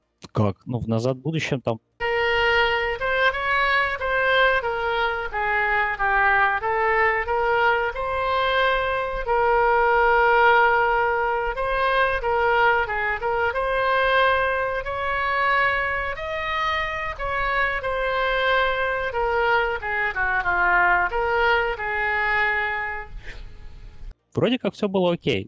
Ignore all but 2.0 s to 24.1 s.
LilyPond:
\new Staff \with { instrumentName = "oboe" } { \time 4/4 \tempo 4 = 91 ais'4. c''8 cis''4 c''4 | ais'4 gis'4 g'4 a'4 | ais'4 c''2 ais'4~ | ais'2~ ais'8 c''4 ais'8~ |
ais'8 gis'8 ais'8 c''2 cis''8~ | cis''4. dis''4. cis''4 | c''2 ais'4 gis'8 fis'8 | f'4 ais'4 gis'2 | }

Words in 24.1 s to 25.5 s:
вроде как все было окей.